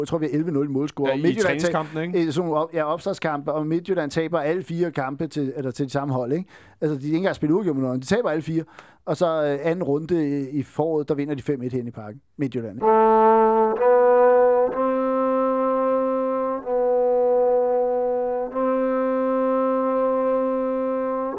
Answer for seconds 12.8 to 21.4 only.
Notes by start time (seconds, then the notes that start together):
12.81 A3
13.76 B3
14.72 C4
16.62 B3
18.51 C4